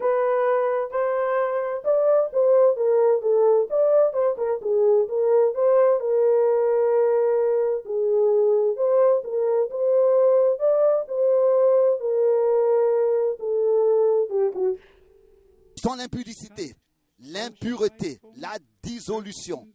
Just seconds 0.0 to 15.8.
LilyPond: \new Staff \with { instrumentName = "horn" } { \time 4/4 \tempo 4 = 130 b'2 c''2 | d''4 c''4 ais'4 a'4 | d''4 c''8 ais'8 gis'4 ais'4 | c''4 ais'2.~ |
ais'4 gis'2 c''4 | ais'4 c''2 d''4 | c''2 ais'2~ | ais'4 a'2 g'8 fis'8 | }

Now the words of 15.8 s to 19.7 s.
sont l'impudicité, l'impureté, la dissolution,